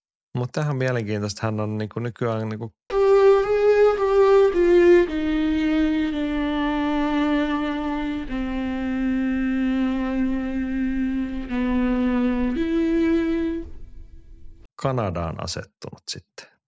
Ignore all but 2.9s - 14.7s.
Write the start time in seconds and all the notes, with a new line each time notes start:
2.90 G4
3.43 G#4
3.97 G4
4.53 F4
5.07 D#4
6.12 D4
8.29 C4
11.49 B3
12.56 E4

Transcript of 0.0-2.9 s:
mutta tähän mielenkiintoista, hän on niinku nykyään niinku